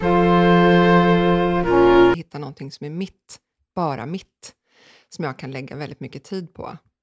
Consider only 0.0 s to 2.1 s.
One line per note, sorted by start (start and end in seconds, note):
0.00 1.62 F3
0.00 1.65 F4
0.00 1.64 A4
0.00 1.64 C5
1.62 2.14 A#2
1.62 2.14 C#4
1.62 2.14 F4
1.62 2.14 A#4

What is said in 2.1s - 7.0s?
hitta någonting som är mitt, bara mitt som jag kan lägga väldigt mycket tid på.